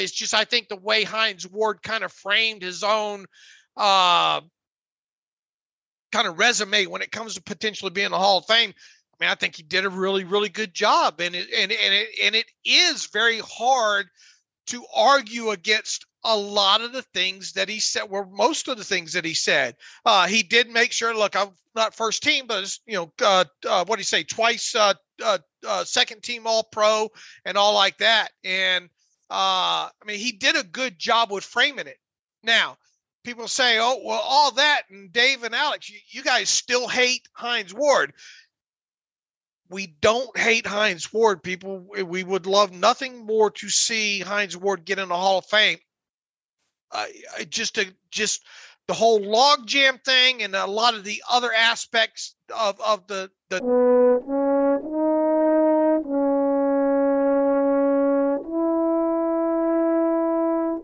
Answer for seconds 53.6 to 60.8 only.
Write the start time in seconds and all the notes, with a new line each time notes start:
53.60 B3
54.21 C#4
54.82 D#4
56.02 C#4
58.43 E4